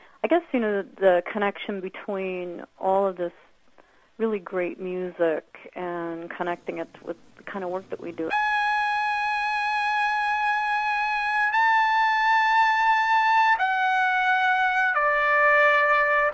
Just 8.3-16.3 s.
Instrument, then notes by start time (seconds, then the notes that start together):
trumpet
8.30 G#5
11.52 A5
13.58 F#5
14.94 D5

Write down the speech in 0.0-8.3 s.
I guess you know the connection between all of this really great music and connecting it with the kind of work that we do.